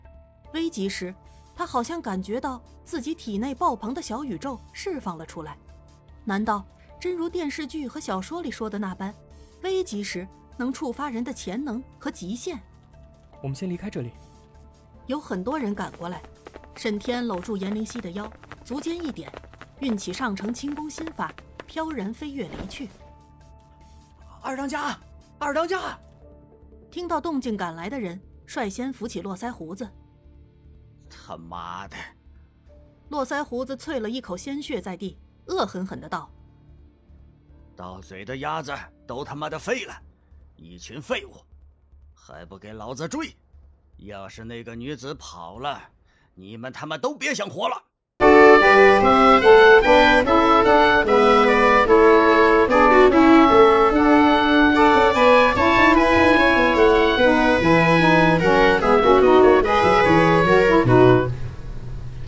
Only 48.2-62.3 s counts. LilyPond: <<
  \new Staff \with { instrumentName = "oboe" } { \time 4/4 \tempo 4 = 147 d''2 e''4 fis''4 | g''4 e''4 fis''4 e''4 | d''4 cis''2 d''4 | e''2 fis''2~ |
fis''4 gis''4 a''4 gis''4~ | gis''4 fis''2 gis''4~ | gis''4 fis''4 e''4 dis''8 cis''8 | dis''8 e''8 cis''2 b'4 | }
  \new Staff \with { instrumentName = "viola" } { \time 4/4 a'4 b'4 c''2 | b'4 a'2 b'4~ | b'4 a'2 gis'8 fis'8 | e'4 a'2. |
d''2 cis''4 b'4 | cis''2 b'2~ | b'4 ais'4 gis'8 fis'4. | b'2 ais'4 fis'4 | }
  \new Staff \with { instrumentName = "saxophone" } { \time 4/4 fis'4 g'2 a'4 | d'4 e'4 d'4 b4~ | b4 e'2 d'4 | cis'2 d'2 |
a'4 b'4 e'2~ | e'2 dis'4 e'4 | dis'4 cis'4 b8 cis'8 dis'4 | gis'2 fis'8 e'8 dis'4 | }
  \new Staff \with { instrumentName = "tuba" } { \time 4/4 d'4 g4 c'4 a4 | b4 cis'4 d'4 gis4~ | gis4 a2 b4 | cis'4 a4 d'2~ |
d'8 cis'8 b4 cis'8 dis'8 e'8 dis'8 | cis'8 b8 a4 b4 e4~ | e4 fis4 gis8 ais8 b8 ais8 | gis8 fis8 e4 fis4 b,4 | }
>>